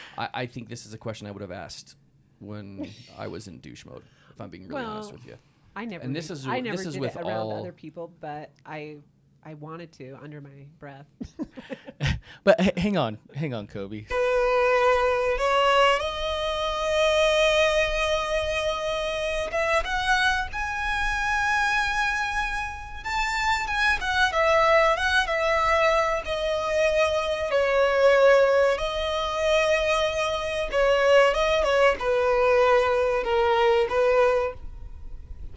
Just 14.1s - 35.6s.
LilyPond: \new Staff \with { instrumentName = "violin" } { \time 4/4 \tempo 4 = 94 b'2 cis''4 dis''4~ | dis''1~ | dis''8 e''8 fis''4 gis''2~ | gis''2 a''4 gis''8 fis''8 |
e''4 fis''8 e''4. dis''4~ | dis''4 cis''2 dis''4~ | dis''2 cis''4 dis''8 cis''8 | b'2 ais'4 b'4 | }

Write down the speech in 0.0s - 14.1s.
I, I think this is a question I would have asked when I was in douche mode. If I'm being really honest with you. I never. And this did- is- I never this is did with it around all- other people, but I I wanted to under my breath. But h- hang on, hang on, Coby.